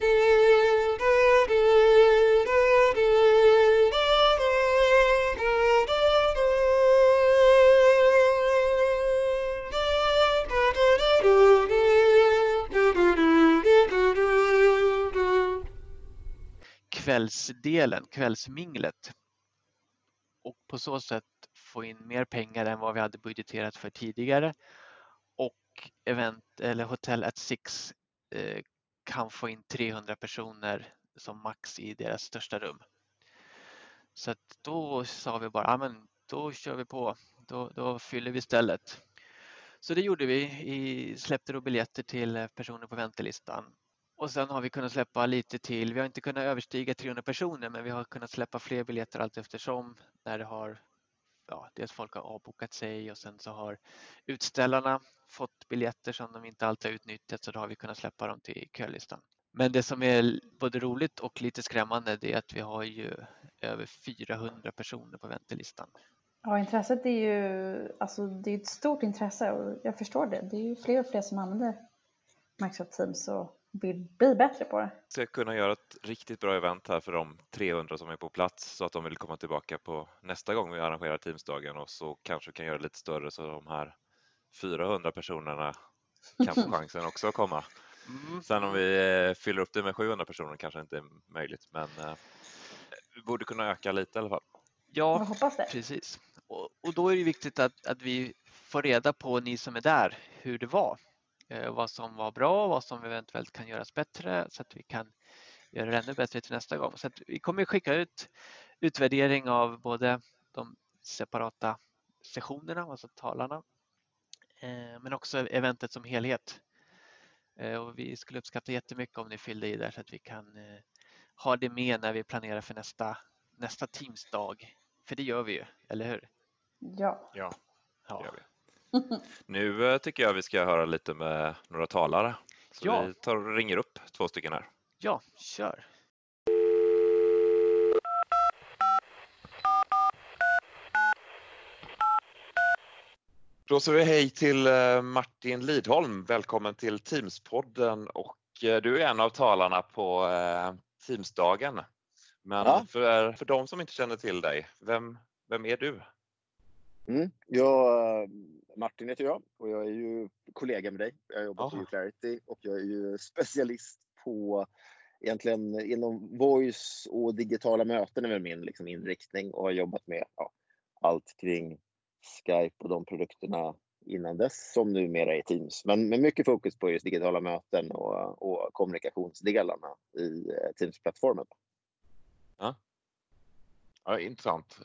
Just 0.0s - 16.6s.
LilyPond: \new Staff \with { instrumentName = "violin" } { \time 4/4 \tempo 4 = 123 a'2 b'4 a'4~ | a'4 b'4 a'2 | d''4 c''2 ais'4 | d''4 c''2.~ |
c''1 | d''4. b'8 c''8 d''8 g'4 | a'2 g'8 f'8 e'4 | a'8 fis'8 g'2 fis'4 | }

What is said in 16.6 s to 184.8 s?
kvällsdelen, kvällsminglet. Och på så sätt få in mer pengar än vad vi hade budgeterat för tidigare. Och event eller Hotel at Six eh, kan få in 300 personer som max i deras största rum. Så att då sa vi bara, men då kör vi på, då, då fyller vi stället. Så det gjorde vi, vi släppte då biljetter till personer på väntelistan. Och sen har vi kunnat släppa lite till. Vi har inte kunnat överstiga 300 personer men vi har kunnat släppa fler biljetter allt eftersom när det har ja, dels folk har avbokat sig och sen så har utställarna fått biljetter som de inte alltid har utnyttjat så då har vi kunnat släppa dem till kölistan. Men det som är både roligt och lite skrämmande det är att vi har ju över 400 personer på väntelistan. Ja, intresset är ju alltså, det är ett stort intresse och jag förstår det. Det är ju fler och fler som använder Microsoft Teams och vill bli bättre på det. Ska kunna göra ett riktigt bra event här för de 300 som är på plats så att de vill komma tillbaka på nästa gång vi arrangerar Teamsdagen och så kanske kan göra det lite större så de här 400 personerna kan få chansen också att komma. Mm. Sen om vi eh, fyller upp det med 700 personer kanske inte är möjligt men eh, vi borde kunna öka lite i alla fall. Ja, precis. Och, och, då är det viktigt att, att vi får reda på, ni som är där, hur det var. Eh, vad som var bra, vad som eventuellt kan göras bättre så att vi kan göra det ännu bättre till nästa gång. Så vi kommer skicka ut utvärdering av både de separata sessionerna, alltså talarna, eh, men också eventet som helhet. Eh, och vi skulle uppskatta jättemycket om ni fyllde i där så att vi kan ha det med när vi planerar för nästa, nästa Teamsdag. För det gör vi ju, eller hur? Ja. Ja, Ja. det gör vi. Nu eh, tycker jag vi ska höra lite med några talare. Så Ja. vi tar och ringer upp två stycken här. ja, kör! Då säger vi hej till eh, Martin Lidholm. Välkommen till Teamspodden och eh, du är en av talarna på Teamsdagen. Men Ja. för, för de som inte känner till dig, vem, vem är du? Mm. Jag, eh, Martin heter jag och jag är ju kollega med dig. Jag jobbar på Aha. Uclarity och jag är ju specialist på egentligen inom voice och digitala möten är väl min liksom, inriktning och har jobbat med ja, allt kring Skype och de produkterna innan dess som numera är Teams. Men med mycket fokus på just digitala möten och, och kommunikationsdelarna i eh, Teams-plattformen. Ja, intressant.